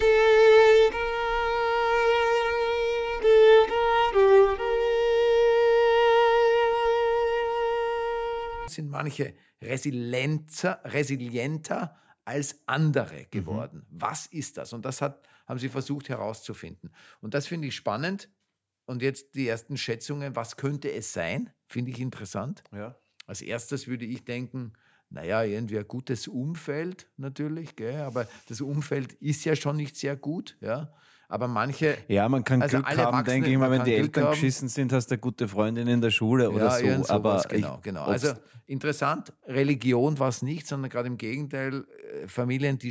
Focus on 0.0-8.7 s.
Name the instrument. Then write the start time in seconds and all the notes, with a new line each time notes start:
violin
0.00 A4
0.92 A#4
3.22 A4
3.69 A#4
4.13 G4
4.57 A#4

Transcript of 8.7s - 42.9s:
sind manche resilienter, resilienter als andere geworden? Was ist das? Und das hat, haben sie versucht herauszufinden. Und das finde ich spannend. Und jetzt die ersten Schätzungen, was könnte es sein? Finde ich interessant. Ja. Als erstes würde ich denken, naja, irgendwie ein gutes Umfeld natürlich, gell? aber das Umfeld ist ja schon nicht sehr gut. Ja? Aber manche. Ja, man kann Also Glück haben, denke ich mal, wenn die Glück Eltern haben. geschissen sind, hast du eine gute Freundin in der Schule oder so. sowas, aber genau, ich- genau. Also interessant, Religion war es nicht, sondern gerade im Gegenteil, äh, Familien, die